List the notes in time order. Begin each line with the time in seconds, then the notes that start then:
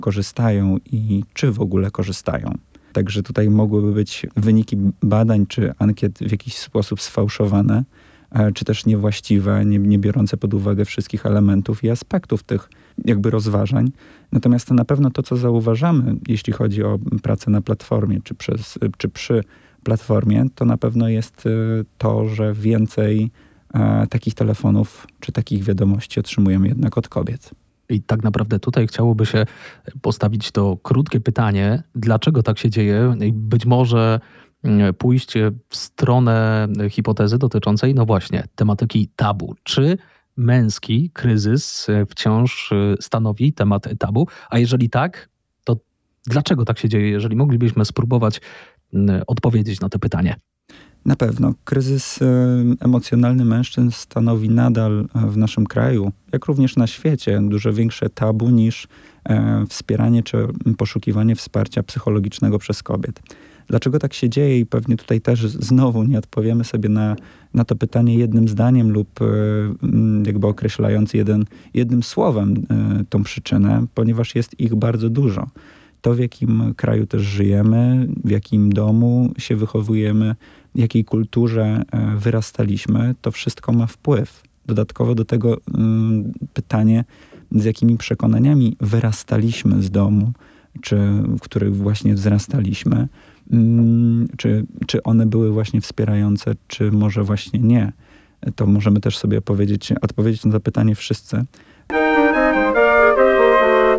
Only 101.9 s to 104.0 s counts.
101.90 D#4 A#4 G5
102.14 D4
102.32 C4 D#5 G#5
102.52 G#3 C5 G5
102.73 A#3 A#4 D5 F5
102.98 G#4
103.14 C4 G4 C5 D#5
103.37 A#3
103.59 A3 F#4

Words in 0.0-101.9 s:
korzystają i czy w ogóle korzystają. Także tutaj mogłyby być wyniki badań czy ankiet w jakiś sposób sfałszowane, e, czy też niewłaściwe, nie, nie biorące pod uwagę wszystkich elementów i aspektów tych jakby rozważań. Natomiast to na pewno to, co zauważamy, jeśli chodzi o pracę na platformie, czy, przez, czy przy platformie, to na pewno jest e, to, że więcej e, takich telefonów czy takich wiadomości otrzymujemy jednak od kobiet. I tak naprawdę tutaj chciałoby się postawić to krótkie pytanie, dlaczego tak się dzieje? Być może mm, pójść w stronę hipotezy dotyczącej, no właśnie, tematyki tabu. Czy męski kryzys wciąż stanowi temat tabu? A jeżeli tak, to dlaczego tak się dzieje? Jeżeli moglibyśmy spróbować mm, odpowiedzieć na to pytanie. Na pewno. Kryzys e, emocjonalny mężczyzn stanowi nadal e, w naszym kraju, jak również na świecie, dużo większe tabu niż e, wspieranie czy poszukiwanie wsparcia psychologicznego przez kobiet. Dlaczego tak się dzieje? I pewnie tutaj też znowu nie odpowiemy sobie na, na to pytanie jednym zdaniem lub jakby określając jeden, jednym słowem tą przyczynę, ponieważ jest ich bardzo dużo to, w jakim kraju też żyjemy, w jakim domu się wychowujemy, w jakiej kulturze e, wyrastaliśmy, to wszystko ma wpływ. Dodatkowo do tego mm, pytanie, z jakimi przekonaniami wyrastaliśmy z domu, czy w których właśnie wzrastaliśmy, mm, czy, czy one były właśnie wspierające, czy może właśnie nie. To możemy też sobie powiedzieć, odpowiedzieć na to pytanie wszyscy